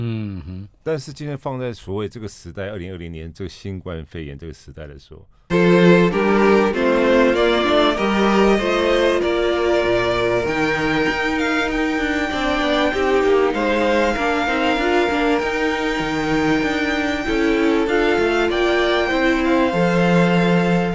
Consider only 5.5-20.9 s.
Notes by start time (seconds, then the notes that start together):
5.50 F3 F4 A4 C5
6.10 G3 D4 G4 A#4
6.73 A3 C4 F4 C5
7.34 A#3 D5
7.64 A3 D4
7.95 G3 G4 A#4 D#5
8.58 A3 F4 C5
9.19 A#3 A#4 D5
9.84 A#2
10.45 D#3 D#4 G5
11.09 D#4
11.38 F5
11.71 G5
11.98 D4
12.29 C4 D4 D5
12.61 B3
12.93 C4 D#4 G4
13.23 A#3
13.53 G#3 C5 F5
14.13 A#3 D4 A#4
14.47 C4 D#4
14.77 D4 F4
15.10 A#3 D4
15.38 D#4 G5
15.99 D#3
16.62 D4
17.25 C#4 E4 A4
17.87 D4 F4 F5
18.18 A3
18.49 A#3 D5 G5
19.06 C4 E4 C5
19.44 F5
19.72 F3 A4